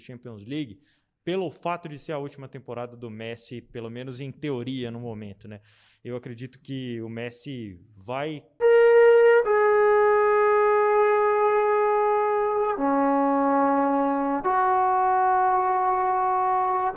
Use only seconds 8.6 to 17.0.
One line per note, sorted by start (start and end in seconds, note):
8.60 9.43 A#4
9.44 12.77 G#4
12.77 14.44 C#4
14.44 16.94 F#4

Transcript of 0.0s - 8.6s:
Champions League pelo fato de ser a última temporada do Messi, pelo menos em teoria no momento, né? Eu acredito que o Messi vai